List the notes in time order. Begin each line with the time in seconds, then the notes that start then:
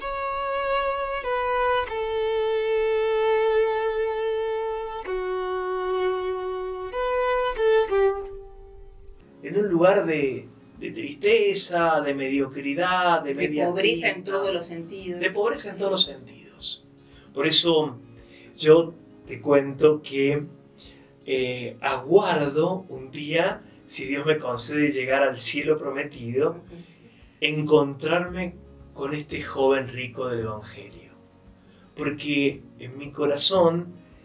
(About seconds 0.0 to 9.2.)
0.00 C#5
1.23 B4
1.89 A4
5.05 F#4
6.92 B4
7.57 A4
7.89 G4